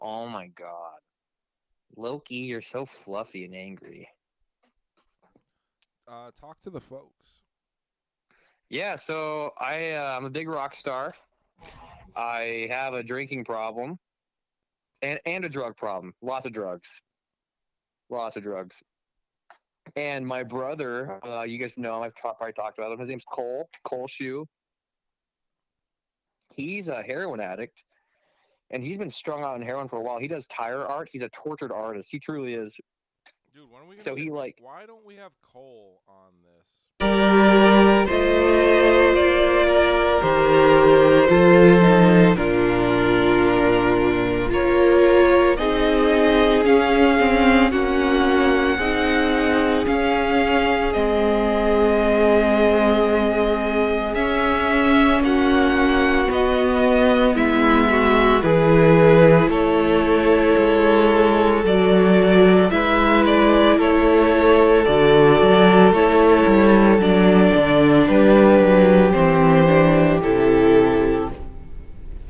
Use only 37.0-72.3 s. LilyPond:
<<
  \new Staff \with { instrumentName = "violin" } { \time 4/4 \tempo 4 = 56 d''4 dis''4 d''4 c''4~ | c''4 ais'2 cis''4 | dis''4 f''4 fis''2 | f''4 dis''2. |
e''4 fis''4 dis''4 e''4 | b'4 cis''2 d''4 | e''8 d''8 cis''4 d''4 cis''4 | d''4 b'4 c''4 a'4 | }
  \new Staff \with { instrumentName = "violin" } { \time 4/4 ais'4 c''4. ais'4. | a'4 f'2 ais'4 | gis'2 fis'4 gis'4~ | gis'1~ |
gis'4 fis'2 e'8 fis'8 | gis'4 a'2. | b'4 a'2.~ | a'4 g'2. | }
  \new Staff \with { instrumentName = "viola" } { \time 4/4 g'4 f'2 g'4 | f'8 dis'8 d'2 f'4 | dis'4 cis'8 c'8 cis'4 dis'4 | cis'4 c'2. |
cis'2 b2 | e'2. fis'4 | e'2 fis'4 e'4 | d'2 c'8 d'8 e'4 | }
  \new Staff \with { instrumentName = "cello" } { \time 4/4 g4 a4 ais4 dis4 | f4 ais,2 ais4 | c'4 cis'4 ais4 c'4 | cis'4 gis2. |
cis'4 ais4 b4 gis4 | e4 a4 gis4 fis4 | gis4 a4 d8 fis8 a8 g8 | fis8 d8 g8 fis8 e4 c4 | }
>>